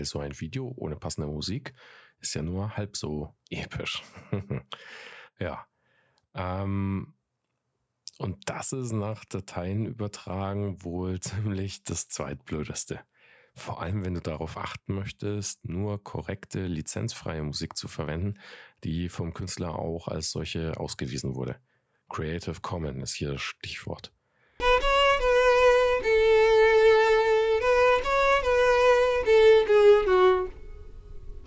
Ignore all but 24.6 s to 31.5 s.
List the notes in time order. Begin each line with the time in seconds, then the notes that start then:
24.60 B4
24.81 C#5
25.19 B4
26.03 A4
27.60 B4
28.03 C#5
28.42 B4
29.25 A4
29.67 G#4
30.06 F#4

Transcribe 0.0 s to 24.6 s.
so ein Video ohne passende Musik ist ja nur halb so episch. ja. Ähm, und das ist nach Dateien übertragen wohl ziemlich das zweitblödeste. Vor allem, wenn du darauf achten möchtest, nur korrekte, lizenzfreie Musik zu verwenden, die vom Künstler auch als solche ausgewiesen wurde. Creative Commons ist hier das Stichwort.